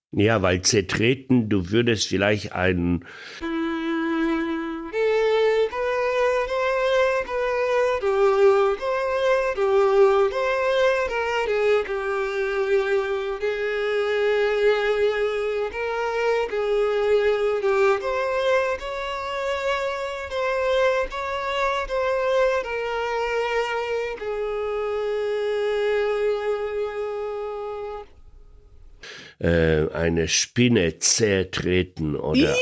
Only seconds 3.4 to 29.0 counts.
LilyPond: \new Staff \with { instrumentName = "violin" } { \time 4/4 \tempo 4 = 78 e'2 a'4 b'4 | c''4 b'4 g'4 c''4 | g'4 c''4 ais'8 gis'8 g'4~ | g'4 gis'2. |
ais'4 gis'4. g'8 c''4 | cis''2 c''4 cis''4 | c''4 ais'2 gis'4~ | gis'1 | }